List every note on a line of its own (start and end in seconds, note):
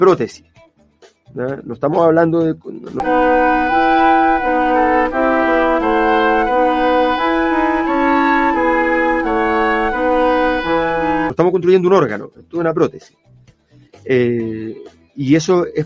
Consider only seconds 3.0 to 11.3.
3.00 3.71 B3
3.00 3.69 D#4
3.00 4.74 B4
3.00 3.69 F#5
3.69 4.39 E4
3.69 4.40 E4
3.69 4.37 G5
4.38 5.11 B3
4.38 5.10 D#4
4.38 5.07 F#5
4.74 5.08 A4
5.10 5.44 C4
5.10 6.50 E4
5.10 5.79 G4
5.10 5.79 E5
5.44 5.79 B3
5.79 6.48 A3
5.79 6.45 C5
5.79 7.17 F#5
6.45 7.17 B3
6.45 7.18 D#4
6.45 7.83 B4
7.17 7.50 E4
7.17 9.92 E4
7.17 7.86 G#5
7.50 7.84 D#4
7.86 8.53 C#4
7.86 8.53 C#5
7.86 8.55 A5
8.53 9.22 B3
8.53 9.22 G#4
8.53 9.23 G#5
9.23 9.92 A3
9.23 9.91 C#5
9.23 10.60 F#5
9.91 10.61 B3
9.91 10.61 D#4
9.91 11.29 B4
10.62 11.30 E3
10.62 10.96 E4
10.62 11.30 G#5
10.96 11.30 D#4